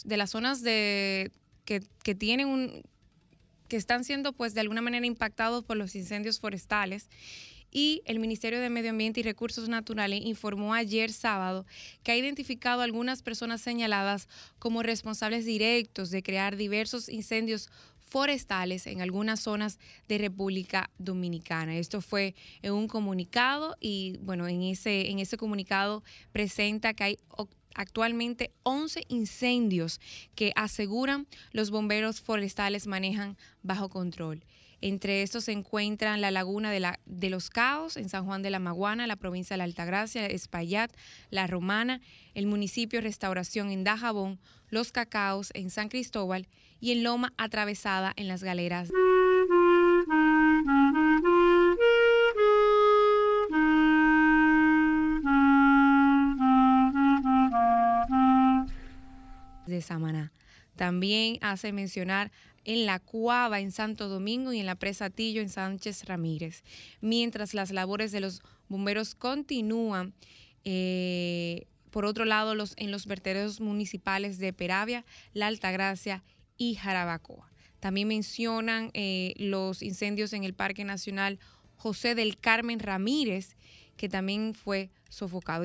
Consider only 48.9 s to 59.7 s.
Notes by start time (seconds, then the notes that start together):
48.90 F#4
49.46 F4
50.06 D#4
50.63 C#4
50.91 D#4
51.21 F4
51.76 A#4
52.34 G#4
53.49 D#4
55.21 C#4
56.35 C4
56.91 C#4
57.20 C4
57.49 A#3
58.07 C4